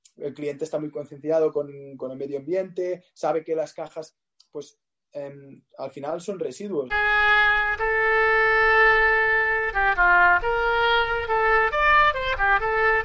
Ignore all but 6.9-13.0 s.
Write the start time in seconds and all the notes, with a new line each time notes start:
6.90 G#4
7.79 A4
9.73 G4
9.96 F4
10.42 A#4
11.28 A4
11.71 D5
12.14 C5
12.38 G4
12.60 A4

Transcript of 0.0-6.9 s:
el cliente está muy concienciado con, el medio ambiente, sabe que las cajas, pues, em, al final son residuos.